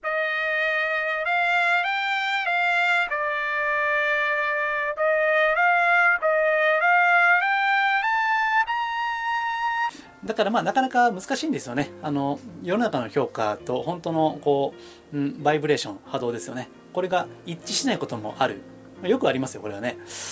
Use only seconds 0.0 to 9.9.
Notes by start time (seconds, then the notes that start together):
0.03 D#5
1.25 F5
1.84 G5
2.45 F5
3.10 D5
4.96 D#5
5.55 F5
6.21 D#5
6.80 F5
7.41 G5
8.02 A5
8.66 A#5